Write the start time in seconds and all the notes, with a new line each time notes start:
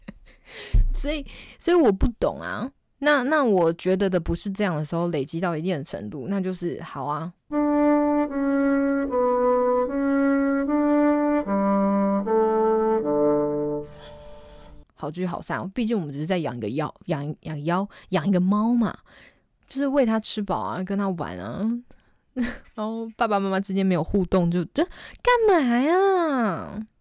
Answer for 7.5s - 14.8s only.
7.50 D4
8.28 C#4
9.09 B3
9.86 C#4
10.65 D4
11.45 G3
12.24 A3
13.02 D3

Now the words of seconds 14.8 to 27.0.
好聚好散，毕竟我们只是在养一个妖，养养妖，养一个猫嘛，就是喂它吃饱啊，跟它玩啊，然后爸爸妈妈之间没有互动，就就干嘛呀？